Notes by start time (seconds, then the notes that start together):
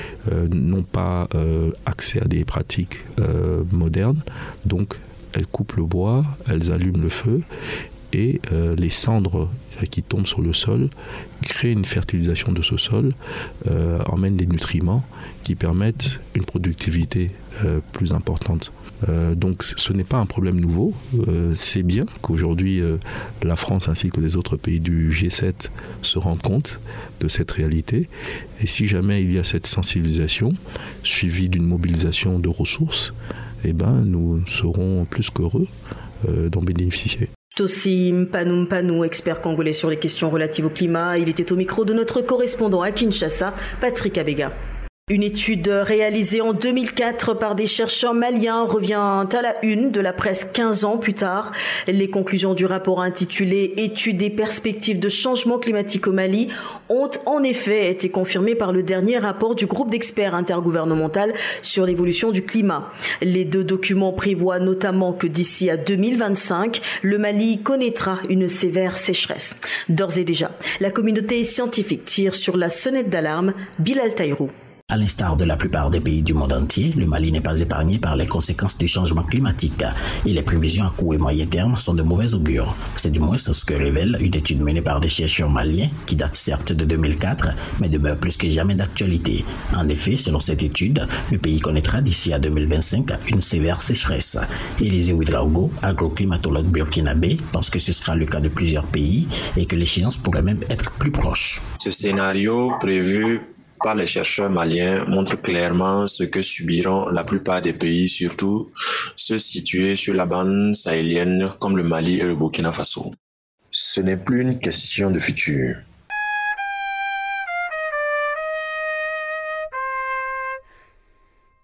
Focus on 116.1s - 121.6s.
116.10 G#5
116.57 G5
117.46 F5
117.70 D#5
117.91 D5
118.35 D#5
119.72 C5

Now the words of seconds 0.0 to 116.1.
euh, n'ont pas euh, accès à des pratiques modernes. Donc, elles coupent le bois, elles allument le feu et les cendres qui tombent sur le sol créent une fertilisation de ce sol, emmènent des nutriments qui permettent une productivité plus importante. Euh, donc ce n'est pas un problème nouveau. Euh, c'est bien qu'aujourd'hui euh, la France ainsi que les autres pays du G7 se rendent compte de cette réalité. Et si jamais il y a cette sensibilisation suivie d'une mobilisation de ressources, eh ben, nous serons plus qu'heureux d'en bénéficier. Tosim Panoum Panou, expert congolais sur les questions relatives au climat, il était au micro de notre correspondant à Kinshasa, Patrick Abega. Une étude réalisée en 2004 par des chercheurs maliens revient à la une de la presse 15 ans plus tard. Les conclusions du rapport intitulé Étude des perspectives de changement climatique au Mali ont en effet été confirmées par le dernier rapport du groupe d'experts intergouvernemental sur l'évolution du climat. Les deux documents prévoient notamment que d'ici à 2025, le Mali connaîtra une sévère sécheresse. D'ores et déjà, la communauté scientifique tire sur la sonnette d'alarme. Bilal Taïrou. À l'instar de la plupart des pays du monde entier, le Mali n'est pas épargné par les conséquences du changement climatique et les prévisions à court et moyen terme sont de mauvais augure. C'est du moins ce que révèle une étude menée par des chercheurs maliens qui date certes de 2004 mais demeure plus que jamais d'actualité. En effet, selon cette étude, le pays connaîtra d'ici à 2025 une sévère sécheresse. Elisée Ouidraogo, agroclimatologue burkinabé, pense que ce sera le cas de plusieurs pays et que l'échéance pourrait même être plus proche. Ce scénario prévu par les chercheurs maliens montre clairement ce que subiront la plupart des pays, surtout ceux situés sur la bande sahélienne comme le Mali et le Burkina Faso. Ce n'est plus une question de futur.